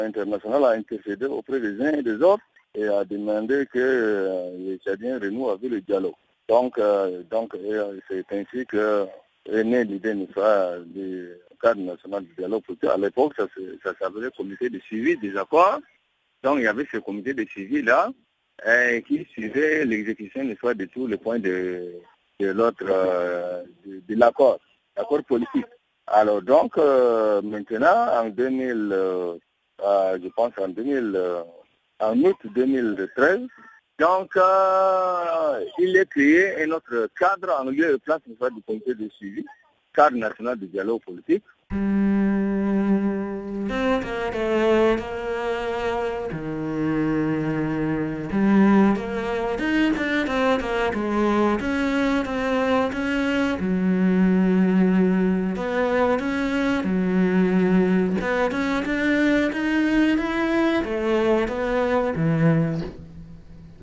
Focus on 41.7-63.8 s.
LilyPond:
\new Staff \with { instrumentName = "cello" } { \time 4/4 \tempo 4 = 91 g2. c'8 ais8 | a4 ais2 dis4~ | dis2 g4 ais4 | dis'8 d'8 c'8 ais8 gis4 cis'4 |
c'4 cis'4 fis2~ | fis4 b4 cis'4 fis4~ | fis4 b8 cis'8 d'4 dis'4 | e'4 a4 b4 e4 | }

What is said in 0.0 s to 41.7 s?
internationale a intercédé auprès des uns et des autres et a demandé que euh, les Tchadiens renouent avec le dialogue. Donc, euh, donc euh, c'est ainsi que est née l'idée du cadre national du dialogue politique. À l'époque, ça, ça s'appelait comité de suivi des accords. Donc, il y avait ce comité de suivi-là eh, qui suivait l'exécution de tous les points de, de l'autre, euh, de, l'accord, l'accord politique. Alors, donc, euh, maintenant, en 2000, euh, je pense en 2000, en août 2013, donc, il est créé un autre cadre en lieu et place du comité de suivi, cadre national de dialogue politique,